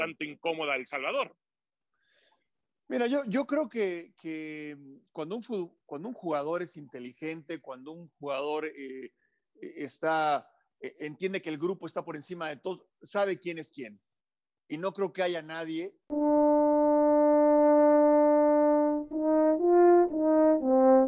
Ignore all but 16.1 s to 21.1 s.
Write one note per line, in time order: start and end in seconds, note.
16.10 19.10 D4
19.11 19.58 D#4
19.58 20.08 F4
20.10 20.60 D#4
20.60 21.08 C4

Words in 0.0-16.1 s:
tanto incómoda a El Salvador? Mira, yo, yo creo que, que cuando, un, cuando un jugador es inteligente, cuando un jugador eh, está, eh, entiende que el grupo está por encima de todos, sabe quién es quién. Y no creo que haya nadie,